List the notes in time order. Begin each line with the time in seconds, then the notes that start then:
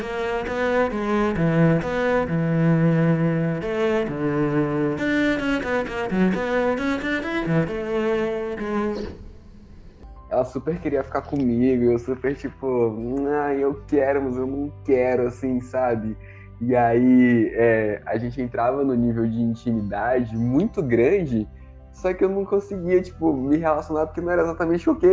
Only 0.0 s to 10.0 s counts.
0.00 A#3
0.47 B3
0.90 G#3
1.36 E3
1.81 B3
2.27 E3
3.62 A3
4.07 D3
4.98 D4
5.39 C#4
5.63 B3
5.87 A#3
6.10 F#3
6.34 B3
6.78 C#4
7.01 D4
7.23 E4
7.46 E3
7.67 A3
8.58 G#3